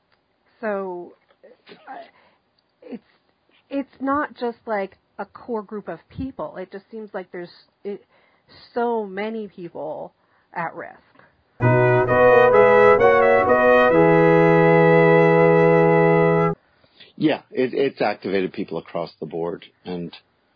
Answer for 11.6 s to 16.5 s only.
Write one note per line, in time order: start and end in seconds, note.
11.60 12.07 B2
11.60 12.07 D#4
11.60 12.07 F#4
11.60 12.06 B4
12.06 12.30 B3
12.06 12.52 F#4
12.06 12.98 B4
12.06 12.52 D#5
12.30 12.51 A#3
12.51 12.97 G#3
12.51 12.98 G#4
12.51 12.99 E5
12.97 13.43 A#3
12.97 13.93 F#4
12.97 13.44 C#5
12.97 13.21 F#5
13.21 13.44 E5
13.46 13.89 B3
13.46 16.54 B4
13.46 13.90 D#5
13.89 16.53 E3
13.89 16.54 G#4
13.89 16.54 E5